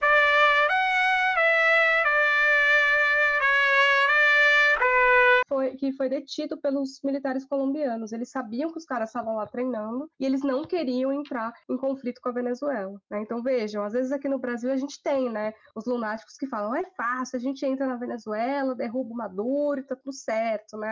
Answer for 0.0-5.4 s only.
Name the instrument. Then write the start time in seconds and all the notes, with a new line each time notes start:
trumpet
0.01 D5
0.68 F#5
1.36 E5
2.04 D5
3.40 C#5
4.07 D5
4.80 B4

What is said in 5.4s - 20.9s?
foi, que foi detido pelos militares colombianos. Eles sabiam que os caras estavam lá treinando e eles não queriam entrar em conflito com a Venezuela. Né? Então vejam, às vezes aqui no Brasil a gente tem, né, os lunáticos que falam é fácil, a gente entra na Venezuela, derruba o Maduro e tá tudo certo, né?